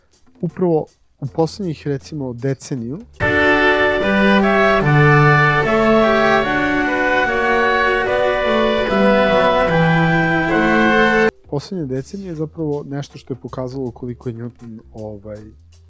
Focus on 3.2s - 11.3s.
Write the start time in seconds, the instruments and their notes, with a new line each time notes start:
3.20 double bass D4, cello F#4, oboe A4, clarinet D5
4.01 double bass G3, cello G4, oboe B4
4.41 oboe C#5, clarinet E5
4.81 double bass D3, cello A4, oboe D5, clarinet F#5
5.63 double bass A3, oboe C#5, clarinet E5
6.03 cello G4
6.42 double bass D4, cello F#4, clarinet F#5
6.86 oboe B4
7.24 double bass A#3, oboe C#5
8.05 double bass B3, oboe B4, clarinet D5
8.45 double bass A3
8.87 double bass G3, cello B3, clarinet E5
9.29 double bass F#3
9.68 double bass E3, cello E4, clarinet G5
10.49 double bass A3, oboe C5, clarinet F#5
10.89 cello A4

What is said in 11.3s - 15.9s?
poslednje decenije je zapravo nešto što je pokazalo koliko je Newton ovaj,